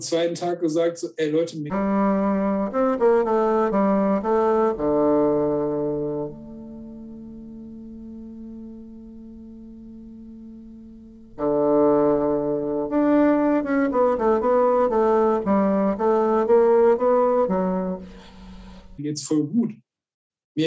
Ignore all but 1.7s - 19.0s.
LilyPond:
\new Staff \with { instrumentName = "bassoon" } { \time 4/4 \tempo 4 = 118 g2 c'8 ais8 a4 | g4 a4 d2~ | d4 a2.~ | a1~ |
a2. d4~ | d2 d'4. cis'8 | b8 a8 b4 a4 g4 | a4 ais4 b4 fis4 | }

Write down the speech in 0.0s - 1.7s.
zweiten Tag gesagt, so, ey Leute, mir